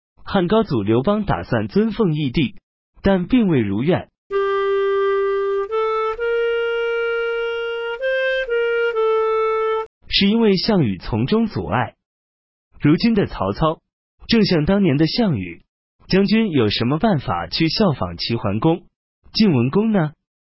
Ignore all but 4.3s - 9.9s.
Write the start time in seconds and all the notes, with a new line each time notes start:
4.30 G4
5.68 A4
6.17 A#4
7.99 C5
8.47 A#4
8.93 A4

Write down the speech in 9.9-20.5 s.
是因为项羽从中阻碍。如今的曹操正像当年的项羽，将军有什么办法去效仿齐桓公、晋文公呢？